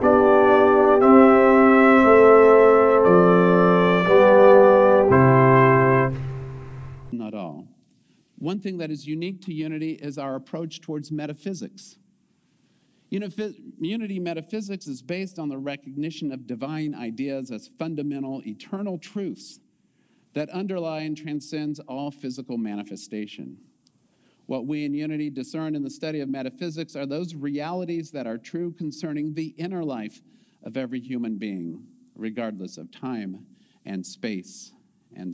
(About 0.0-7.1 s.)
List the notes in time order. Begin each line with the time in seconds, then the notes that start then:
0.00 B3 D4 G4 D5
0.99 C4 E5
2.03 A3 A4
3.03 F3 D5
4.06 G3 B3 G4
5.09 C3 E4 C5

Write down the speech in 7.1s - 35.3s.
not all. One thing that is unique to unity is our approach towards metaphysics. Unity metaphysics is based on the recognition of divine ideas as fundamental, eternal truths that underlie and transcends all physical manifestation. What we in Unity discern in the study of metaphysics are those realities that are true concerning the inner life of every human being, regardless of time and space and